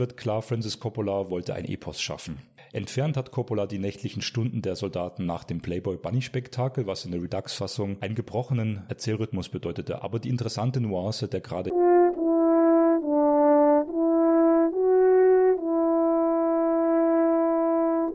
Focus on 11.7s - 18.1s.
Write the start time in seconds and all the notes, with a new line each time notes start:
11.70 F4
12.16 E4
13.01 D4
13.87 E4
14.72 F#4
15.57 E4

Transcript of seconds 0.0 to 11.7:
wird klar, Francis Coppola wollte ein Epos schaffen. Entfernt hat Coppola die nächtlichen Stunden der Soldaten nach dem Playboy Bunny Spektakel, was in der Redux-Fassung einen gebrochenen Erzählrhythmus bedeutete, aber die interessante Nuance der gerade